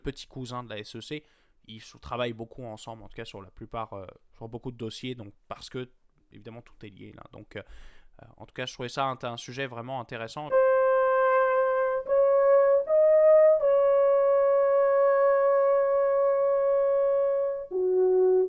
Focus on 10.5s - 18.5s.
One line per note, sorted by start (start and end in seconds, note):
10.50 12.05 C5
12.06 12.84 C#5
12.86 13.60 D#5
13.60 17.69 C#5
17.71 18.48 F#4